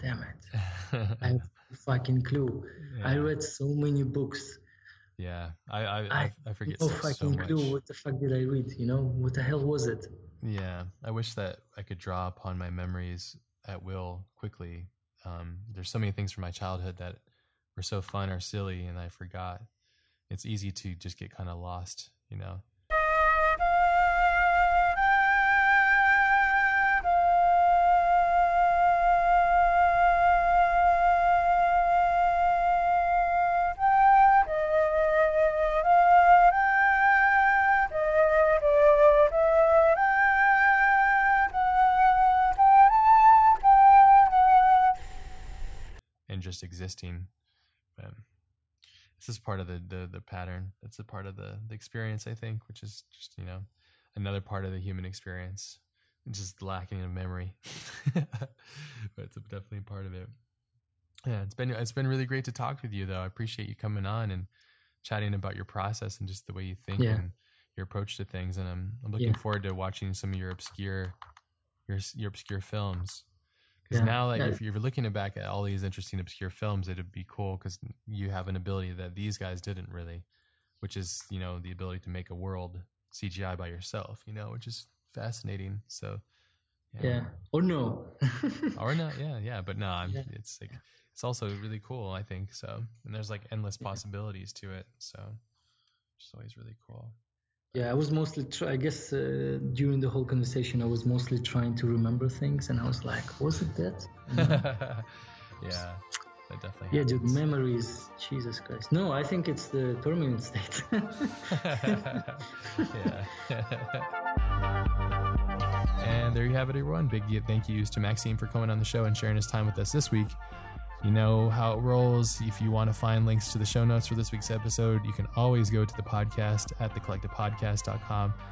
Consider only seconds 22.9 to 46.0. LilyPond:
\new Staff \with { instrumentName = "flute" } { \time 4/4 \tempo 4 = 87 dis''4 f''2 g''4~ | g''2 f''2~ | f''1~ | f''2.~ f''8. g''16~ |
g''8. dis''2 f''4 g''16~ | g''4.~ g''16 dis''4 d''4 e''16~ | e''8. g''2~ g''16 fis''4~ | fis''8 g''8 a''4 g''4 fis''4 | }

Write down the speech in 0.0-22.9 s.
damn it, I have no fucking clue. I read so many books. yeah, I I, I, I forget no so, so fucking much. clue what the fuck did I read? You know, what the hell was it? Yeah, I wish that I could draw upon my memories at will quickly. Um, there's so many things from my childhood that were so fun or silly, and I forgot. It's easy to just get kind of lost, you know,